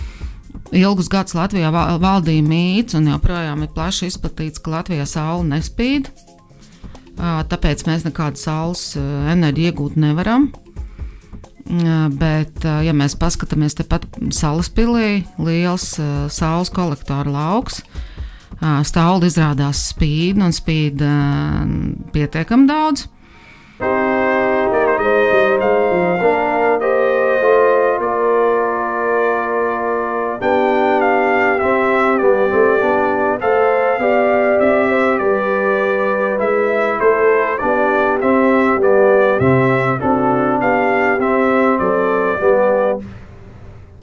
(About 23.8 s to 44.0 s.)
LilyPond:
<<
  \new Staff \with { instrumentName = "trumpet" } { \time 4/4 \tempo 4 = 100 c''4. d''16 c''16 dis''4 f''4~ | f''4 dis''2 d''4~ | d''2. g''4 | f''4 e''4 d''2 |
f''2 e''4 d''4~ | d''4 e''4 c''4 d''4 | e''4 d''4 e''4 a'4 | f''4 e''4 d''2 | }
  \new Staff \with { instrumentName = "horn" } { \time 4/4 g'2 c''2 | ais'4 c''2 ais'4~ | ais'2. g'4~ | g'1 |
c''4 d''4. c''8 b'4~ | b'2 a'4 g'4~ | g'2. fis'4 | g'2 a'4 g'4 | }
  \new Staff \with { instrumentName = "trombone" } { \time 4/4 dis'1 | d'4 g'4 f'2~ | f'2. d'4~ | d'4 c'4 b8 c'8 d'4 |
a'4 g'2.~ | g'4 e'2 d'4 | c'4 b4 c'4 d'4~ | d'4 c'2 b4 | }
  \new Staff \with { instrumentName = "tuba" } { \time 4/4 c'4. ais8 gis8 g8 gis8 f8 | ais2 a4 ais4~ | ais2. b4~ | b4 c'4 g8 a8 b4 |
a4 b4 c'4 g4~ | g4 gis4 a4 b4 | c'4 g4 c4 c'4 | b4 c'4 fis4 g4 | }
>>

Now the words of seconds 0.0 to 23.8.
Ilgus gadus Latvijā valdīja mīts, un joprojām ir plaši izplatīts, ka Latvijā saule nespīd. Tāpēc mēs nekādu saules enerģiju iegūt nevaram. Bet, ja mēs paskatāmies tepat Salaspīlī, liels saules kolektora lauks, Stāvli izrādās spīd un spīd pietiekami daudz.